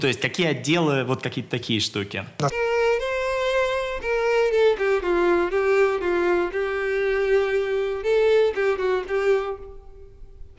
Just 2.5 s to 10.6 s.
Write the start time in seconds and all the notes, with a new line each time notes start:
2.50 A#4
2.99 C5
4.01 A#4
4.51 A4
4.78 G4
5.02 F4
5.50 G4
6.00 F4
6.52 G4
8.03 A4
8.55 G4
8.78 F#4
9.08 G4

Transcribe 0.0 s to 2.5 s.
то есть, какие отделы, вот какие-то такие штуки? На